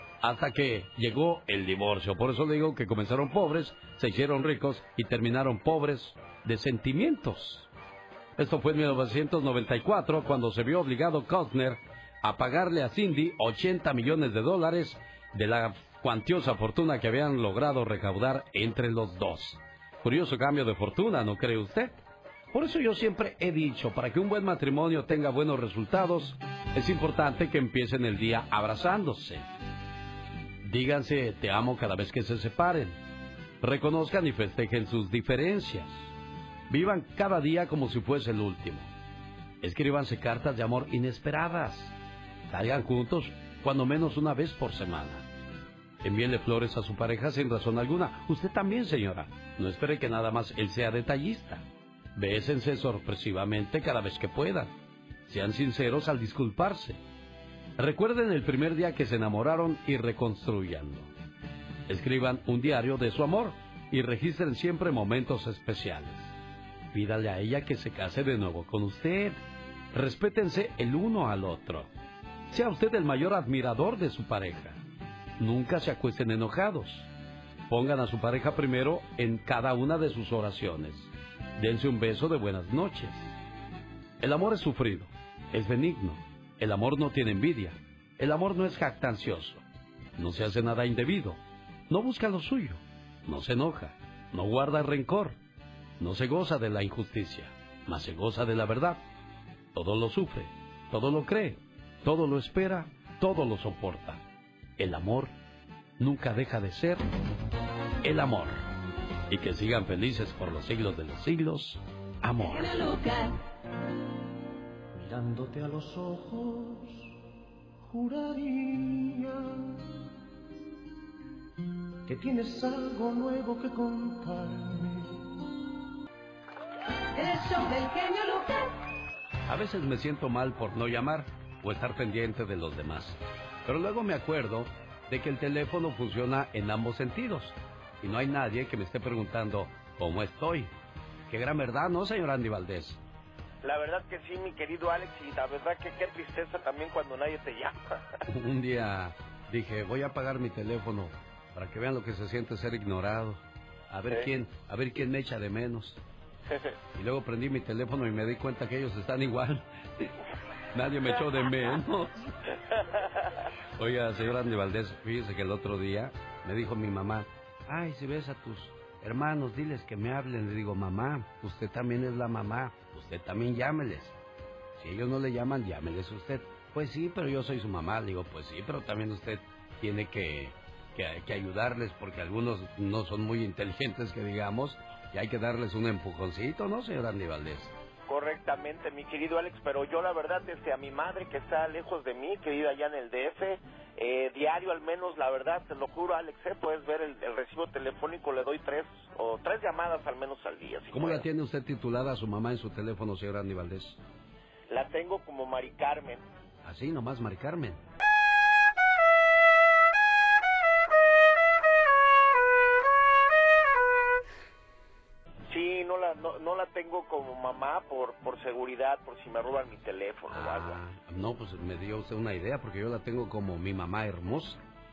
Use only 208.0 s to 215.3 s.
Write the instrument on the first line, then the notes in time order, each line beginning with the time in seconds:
trumpet
208.00 G#5
208.76 F#5
208.98 E5
209.93 G#5
210.42 F#5
210.62 E5
210.90 D#5
211.35 E5
211.62 D#5
211.85 C#5
212.33 B4
212.82 C#5
213.29 D#5
213.64 C#5
213.74 B4